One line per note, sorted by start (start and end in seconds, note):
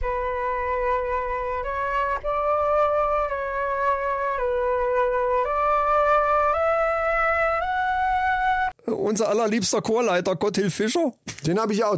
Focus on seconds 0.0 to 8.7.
0.01 1.63 B4
1.63 2.18 C#5
2.23 3.28 D5
3.28 4.37 C#5
4.37 5.44 B4
5.44 6.53 D5
6.53 7.61 E5
7.61 8.70 F#5